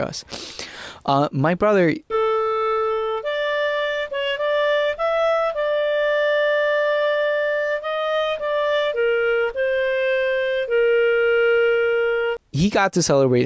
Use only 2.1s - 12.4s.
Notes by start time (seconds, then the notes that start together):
2.10 A4
3.23 D5
4.11 C#5
4.38 D5
4.97 E5
5.54 D5
7.81 D#5
8.39 D5
8.94 A#4
9.54 C5
10.67 A#4